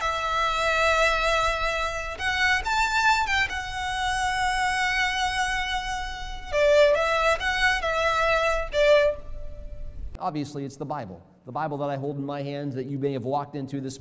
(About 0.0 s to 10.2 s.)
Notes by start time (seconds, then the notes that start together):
0.00 E5
2.18 F#5
2.65 A5
3.26 G5
3.49 F#5
6.52 D5
6.94 E5
7.39 F#5
7.81 E5
8.72 D5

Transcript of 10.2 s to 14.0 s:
Obviously, it's the Bible. The Bible that I hold in my hands that you may have walked into this